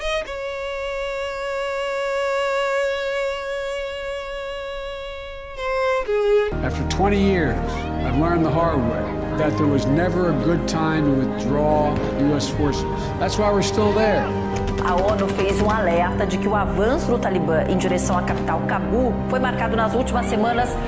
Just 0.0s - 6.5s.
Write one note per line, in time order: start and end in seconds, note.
0.00 0.24 D#5
0.26 5.56 C#5
5.56 6.05 C5
6.05 6.52 G#4